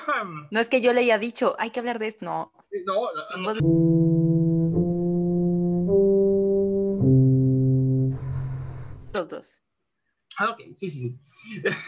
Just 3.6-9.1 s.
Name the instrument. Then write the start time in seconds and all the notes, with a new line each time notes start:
tuba
3.60 E3
4.74 F3
5.86 G3
7.00 C3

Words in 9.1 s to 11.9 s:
los dos. Ah, ok, sí, sí, sí.